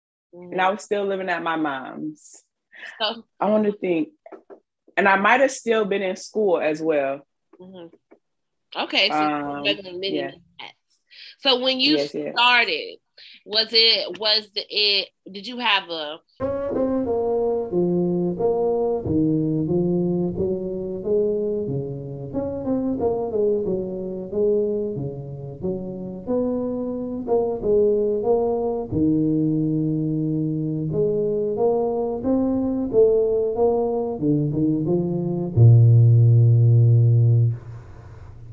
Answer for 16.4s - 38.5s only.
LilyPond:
\new Staff \with { instrumentName = "tuba" } { \time 4/4 \tempo 4 = 91 cis'8 c'8 ais4 f4 ais4 | dis4 f4 fis4 gis4 | cis4 cis'8 c'8 ais8 gis8 fis4 | gis4 cis4 fis4 b4~ |
b8 ais8 gis4 ais4 dis4~ | dis2 gis4 ais4 | c'4 a4 ais4 d8 dis8 | f4 ais,2. | }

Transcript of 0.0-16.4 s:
mm-hmm. and I was still living at my mom's. So, I want to think. and I might have still been in school as well. Mm-hmm. Okay, so um, many yeah. So when you yes, started, yes. was it was the, it? Did you have a